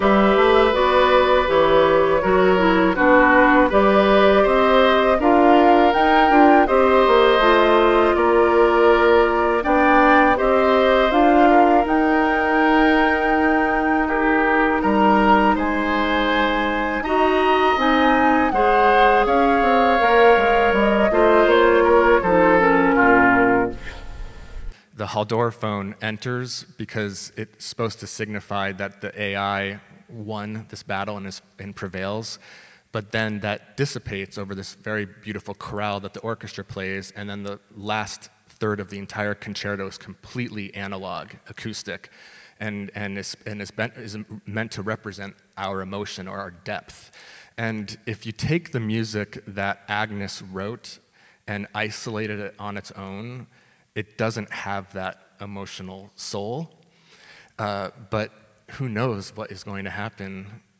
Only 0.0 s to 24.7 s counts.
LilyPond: <<
  \new Staff \with { instrumentName = "flute" } { \time 4/4 \tempo 4 = 81 e''4 d''4 cis''2 | b'4 d''4 dis''4 f''4 | g''4 dis''2 d''4~ | d''4 g''4 dis''4 f''4 |
g''2. ais'4 | ais''4 gis''2 ais''4 | gis''4 fis''4 f''2 | dis''4 cis''4 c''8 ais'4. | }
  \new Staff \with { instrumentName = "oboe" } { \time 4/4 b'2. ais'4 | fis'4 b'4 c''4 ais'4~ | ais'4 c''2 ais'4~ | ais'4 d''4 c''4. ais'8~ |
ais'2. g'4 | ais'4 c''2 dis''4~ | dis''4 c''4 cis''2~ | cis''8 c''4 ais'8 a'4 f'4 | }
  \new Staff \with { instrumentName = "clarinet" } { \time 4/4 g'4 fis'4 g'4 fis'8 e'8 | d'4 g'2 f'4 | dis'8 f'8 g'4 f'2~ | f'4 d'4 g'4 f'4 |
dis'1~ | dis'2. fis'4 | dis'4 gis'2 ais'4~ | ais'8 f'4. dis'8 cis'4. | }
  \new Staff \with { instrumentName = "bassoon" } { \time 4/4 g8 a8 b4 e4 fis4 | b4 g4 c'4 d'4 | dis'8 d'8 c'8 ais8 a4 ais4~ | ais4 b4 c'4 d'4 |
dis'1 | g4 gis2 dis'4 | c'4 gis4 cis'8 c'8 ais8 gis8 | g8 a8 ais4 f4 ais,4 | }
>>